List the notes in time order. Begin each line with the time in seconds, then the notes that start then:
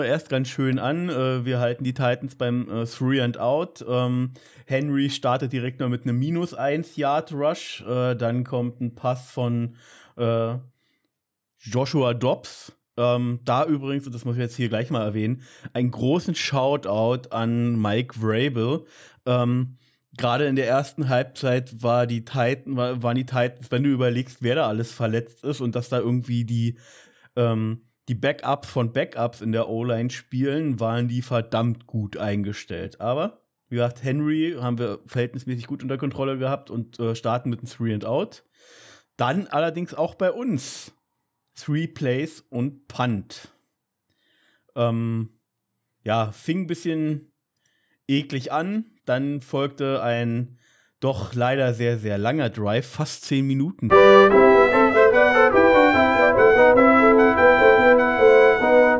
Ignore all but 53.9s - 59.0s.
53.90 G3 G4 B4 D5
54.29 C4 E4 G4 E5
54.54 B3
54.71 C4 A4 C5
54.91 A3 C5 E5
55.11 B3 B4 D5 F#5
55.34 A4 C5
55.51 E4 G4 B4 G5
55.73 D4 F#4
55.92 C4 E4 E5
56.15 B3 D5
56.33 A3 C5 F#5
56.54 B3 D#4 B4
56.74 C4 E4 E5
56.99 A4
57.17 F#5
57.36 B3 B4 G5
57.58 A3 C5
57.77 B3 B4
57.97 F#5
58.17 A3 C5
58.60 B3 D#4 B4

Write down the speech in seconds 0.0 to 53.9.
wir erst ganz schön an. Äh, wir halten die Titans beim äh, Three and Out. Ähm, Henry startet direkt noch mit einem minus 1 Yard Rush. Äh, dann kommt ein Pass von äh, Joshua Dobbs. Ähm, da übrigens, und das muss ich jetzt hier gleich mal erwähnen, einen großen Shoutout an Mike Vrabel. Ähm, Gerade in der ersten Halbzeit war die Titan, war, waren die Titans, wenn du überlegst, wer da alles verletzt ist und dass da irgendwie die, ähm, die Backups von Backups in der O-Line spielen, waren die verdammt gut eingestellt. Aber, wie gesagt, Henry haben wir verhältnismäßig gut unter Kontrolle gehabt und äh, starten mit einem Three and Out. Dann allerdings auch bei uns. Three Plays und Punt. Ähm, ja, fing ein bisschen eklig an. Dann folgte ein doch leider sehr, sehr langer Drive, fast zehn Minuten